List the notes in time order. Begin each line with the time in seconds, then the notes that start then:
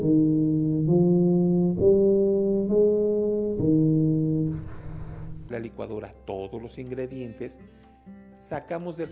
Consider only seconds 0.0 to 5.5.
0.00 D#3
0.87 F3
1.79 G3
2.68 G#3
3.59 D#3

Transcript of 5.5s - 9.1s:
la licuadora todos los ingredientes, sacamos del